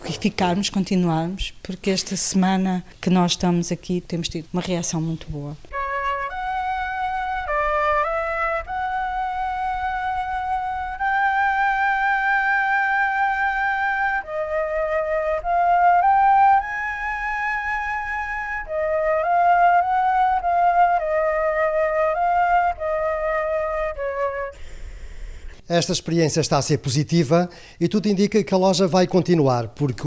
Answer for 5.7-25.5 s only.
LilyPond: \new Staff \with { instrumentName = "flute" } { \time 4/4 \tempo 4 = 102 cis''4 fis''2 d''4 | e''4 fis''2.~ | fis''4 g''2.~ | g''2~ g''8 dis''4.~ |
dis''8 f''4 g''4 gis''4.~ | gis''2 dis''4 f''4 | fis''4 f''4 dis''2 | f''4 dis''2 cis''4 | }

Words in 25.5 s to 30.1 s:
Esta experiência está a ser positiva e tudo indica que a loja vai continuar, porque